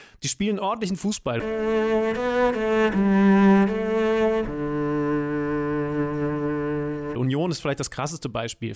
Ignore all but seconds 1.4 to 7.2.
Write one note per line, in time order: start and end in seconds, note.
1.40 2.15 A3
2.15 2.53 B3
2.53 2.92 A3
2.93 3.67 G3
3.67 4.44 A3
4.46 7.15 D3